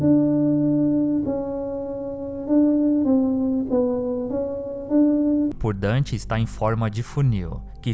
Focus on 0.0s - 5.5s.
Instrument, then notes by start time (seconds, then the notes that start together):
tuba
0.00 D4
1.25 C#4
2.47 D4
3.04 C4
3.70 B3
4.29 C#4
4.89 D4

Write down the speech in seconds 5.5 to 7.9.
por Dante, está em forma de funil, que